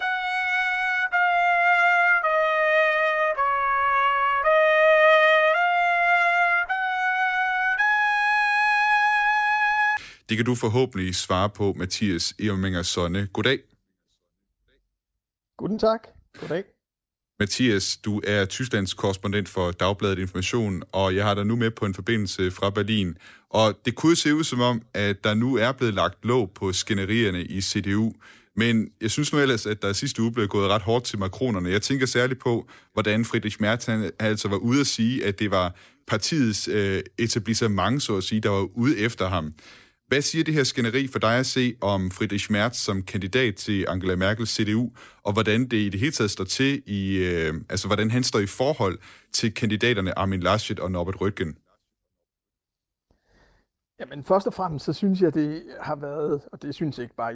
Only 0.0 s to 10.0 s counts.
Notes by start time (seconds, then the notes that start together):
0.00 F#5
1.11 F5
2.22 D#5
3.35 C#5
4.43 D#5
5.54 F5
6.68 F#5
7.77 G#5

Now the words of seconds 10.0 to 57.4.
Det kan du forhåbentlig svare på, Mathias Eominger Sonne. Goddag. Guten tak. Goddag. Mathias, du er Tysklands korrespondent for Dagbladet Information, og jeg har dig nu med på en forbindelse fra Berlin. Og det kunne se ud som om, at der nu er blevet lagt låg på skænderierne i CDU. Men jeg synes nu ellers, at der sidste uge blev gået ret hårdt til makronerne. Jeg tænker særligt på, hvordan Friedrich Merz han altså var ude at sige, at det var partiets øh, etablissement, så at sige, der var ude efter ham. Hvad siger det her skænderi for dig at se om Friedrich Merz som kandidat til Angela Merkels CDU, og hvordan det i det hele taget står til i, øh, altså hvordan han står i forhold til kandidaterne Armin Laschet og Norbert Röttgen? Jamen først og fremmest, så synes jeg, det har været, og det synes ikke bare